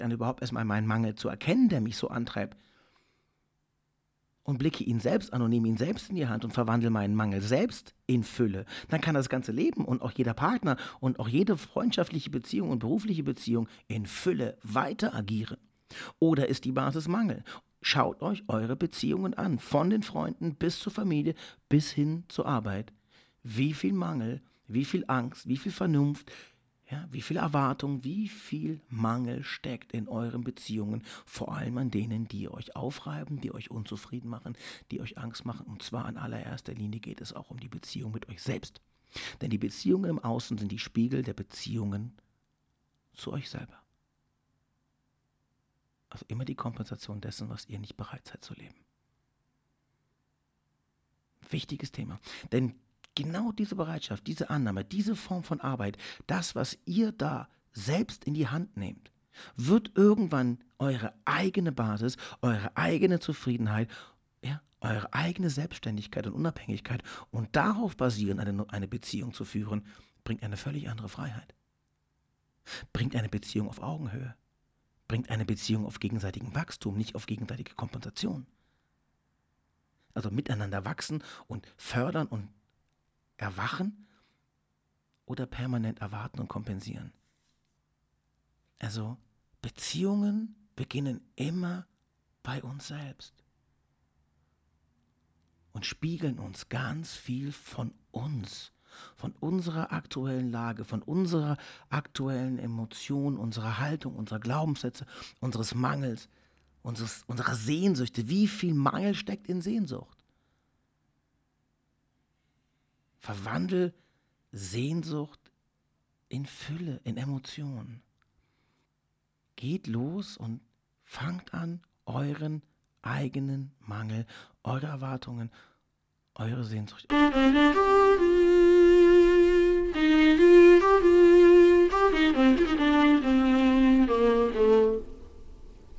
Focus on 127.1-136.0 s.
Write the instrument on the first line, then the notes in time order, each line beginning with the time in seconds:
viola
127.10 D4
127.31 C4
127.53 D4
127.74 G4
128.17 F4
129.94 D#4
130.38 F4
130.80 G4
131.01 F4
131.91 G4
132.12 D#4
132.33 C4
132.58 F4
132.65 D#4
132.77 D4
133.22 C4
134.07 A#3
134.54 A3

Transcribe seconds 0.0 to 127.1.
an, überhaupt erstmal meinen Mangel zu erkennen, der mich so antreibt? Und blicke ihn selbst an und nehme ihn selbst in die Hand und verwandle meinen Mangel selbst in Fülle. Dann kann das ganze Leben und auch jeder Partner und auch jede freundschaftliche Beziehung und berufliche Beziehung in Fülle weiter agieren. Oder ist die Basis Mangel? Schaut euch eure Beziehungen an, von den Freunden bis zur Familie bis hin zur Arbeit. Wie viel Mangel wie viel Angst, wie viel Vernunft, ja, wie viel Erwartung, wie viel Mangel steckt in euren Beziehungen, vor allem an denen, die euch aufreiben, die euch unzufrieden machen, die euch Angst machen. Und zwar an allererster Linie geht es auch um die Beziehung mit euch selbst. Denn die Beziehungen im Außen sind die Spiegel der Beziehungen zu euch selber. Also immer die Kompensation dessen, was ihr nicht bereit seid zu leben. Wichtiges Thema. Denn genau diese Bereitschaft, diese Annahme, diese Form von Arbeit, das, was ihr da selbst in die Hand nehmt, wird irgendwann eure eigene Basis, eure eigene Zufriedenheit, ja, eure eigene Selbstständigkeit und Unabhängigkeit und darauf basierend eine, eine Beziehung zu führen, bringt eine völlig andere Freiheit. Bringt eine Beziehung auf Augenhöhe. Bringt eine Beziehung auf gegenseitigen Wachstum, nicht auf gegenseitige Kompensation. Also miteinander wachsen und fördern und erwachen oder permanent erwarten und kompensieren. Also Beziehungen beginnen immer bei uns selbst und spiegeln uns ganz viel von uns, von unserer aktuellen Lage, von unserer aktuellen Emotion, unserer Haltung, unserer Glaubenssätze, unseres Mangels, unseres, unserer Sehnsüchte. Wie viel Mangel steckt in Sehnsucht? Verwandel Sehnsucht in Fülle, in Emotionen. Geht los und fangt an, euren eigenen Mangel, eure Erwartungen, eure Sehnsucht,